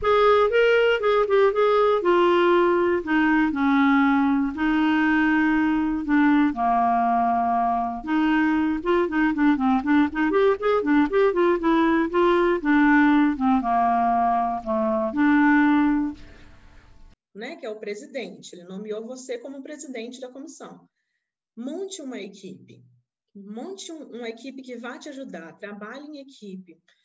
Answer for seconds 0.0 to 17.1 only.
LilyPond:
\new Staff \with { instrumentName = "clarinet" } { \time 4/4 \tempo 4 = 119 gis'4 ais'4 gis'8 g'8 gis'4 | f'2 dis'4 cis'4~ | cis'4 dis'2. | d'4 ais2. |
dis'4. f'8 dis'8 d'8 c'8 d'8 | dis'8 g'8 gis'8 d'8 g'8 f'8 e'4 | f'4 d'4. c'8 ais4~ | ais4 a4 d'2 | }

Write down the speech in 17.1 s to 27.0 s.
né, que é o presidente. Ele nomeou você como presidente da comissão. Monte uma equipe. Monte um, uma equipe que vá te ajudar. Trabalhe em equipe.